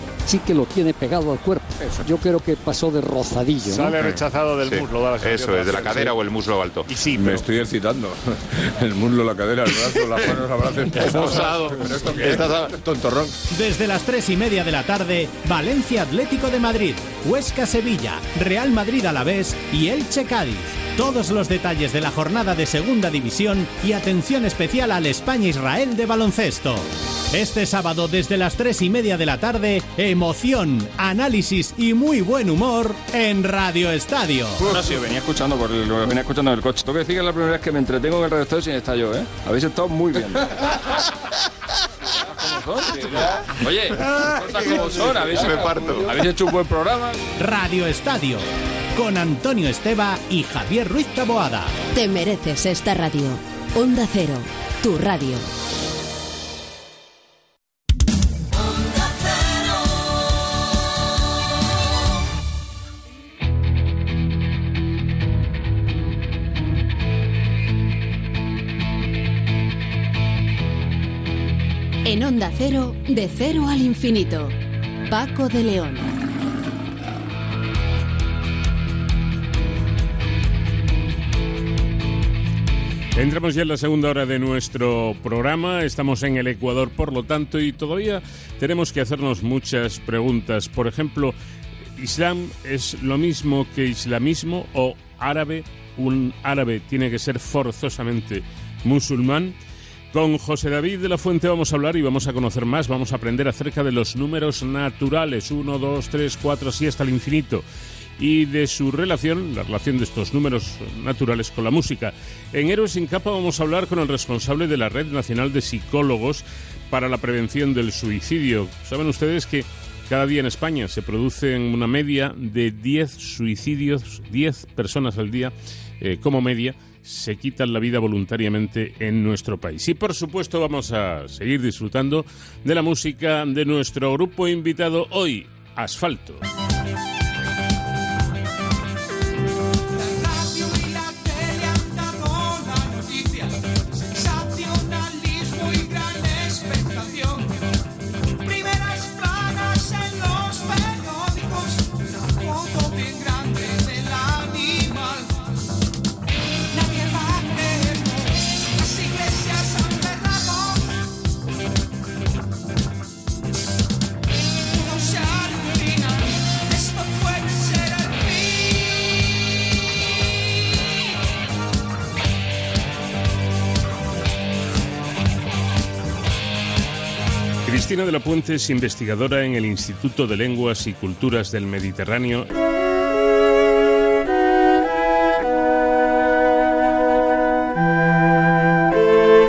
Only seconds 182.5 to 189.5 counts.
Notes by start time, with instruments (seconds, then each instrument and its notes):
182.50 cello C#4, horn E4, violin C#5, flute E5
182.77 horn F#4
183.09 horn G#4
184.24 cello D#4, horn F#4, violin B4, flute F#5
184.82 cello E4, horn E4, flute G#5
185.41 cello B3, horn D#4, flute F#5
187.74 cello E3, horn E4, flute G5
188.90 cello A3, violin A4, flute C5